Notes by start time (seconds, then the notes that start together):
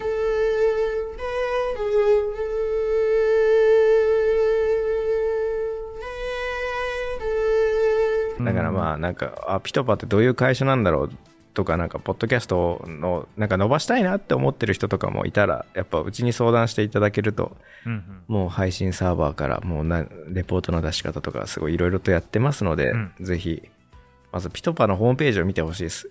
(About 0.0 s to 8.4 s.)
0.00 A4
1.18 B4
1.75 G#4
2.34 A4
6.01 B4
7.19 A4